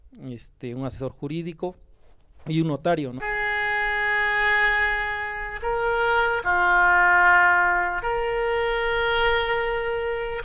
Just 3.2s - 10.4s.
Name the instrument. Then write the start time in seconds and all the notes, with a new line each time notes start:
oboe
3.20 G#4
5.62 A#4
6.43 F4
8.02 A#4